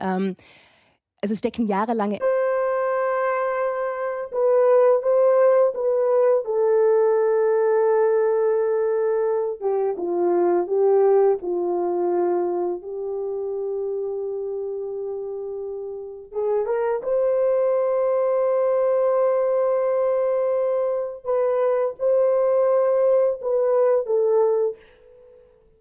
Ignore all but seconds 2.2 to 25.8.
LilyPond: \new Staff \with { instrumentName = "horn" } { \time 4/4 \tempo 4 = 85 c''2. b'4 | c''4 b'4 a'2~ | a'2~ a'8 g'8 f'4 | g'4 f'2 g'4~ |
g'1 | gis'8 ais'8 c''2.~ | c''2. b'4 | c''2 b'4 a'4 | }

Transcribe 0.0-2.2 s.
ähm, also es stecken jahrelange